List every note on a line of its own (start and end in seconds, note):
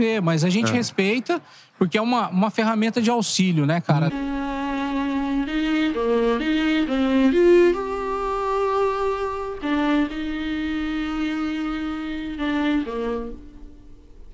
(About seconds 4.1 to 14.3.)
4.10 5.47 C#4
5.47 5.93 D#4
5.94 6.40 A#3
6.40 6.86 D#4
6.87 7.32 C4
7.32 7.73 F4
7.73 9.58 G4
9.62 10.08 D4
10.10 12.38 D#4
12.38 12.84 D4
12.85 13.32 A#3